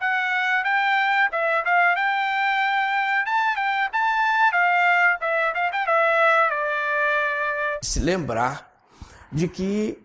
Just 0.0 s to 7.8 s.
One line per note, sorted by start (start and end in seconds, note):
0.00 0.64 F#5
0.64 1.29 G5
1.32 1.64 E5
1.65 1.95 F5
1.95 3.25 G5
3.25 3.56 A5
3.56 3.88 G5
3.92 4.52 A5
4.52 5.17 F5
5.21 5.53 E5
5.54 5.71 F5
5.72 5.86 G5
5.86 6.50 E5
6.50 7.80 D5